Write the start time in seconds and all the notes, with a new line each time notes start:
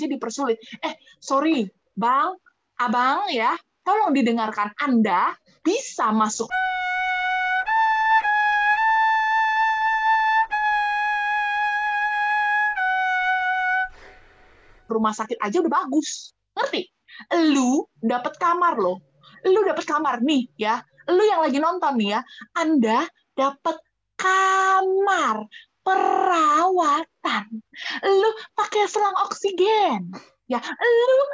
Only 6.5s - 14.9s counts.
6.50 F#5
7.65 A5
8.22 G#5
8.76 A5
10.50 G#5
12.75 F#5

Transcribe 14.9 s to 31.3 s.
rumah sakit aja udah bagus. Ngerti? Lu dapat kamar loh. Lu dapat kamar nih ya lu yang lagi nonton nih ya anda dapat kamar perawatan. Lu pakai selang oksigen ya lu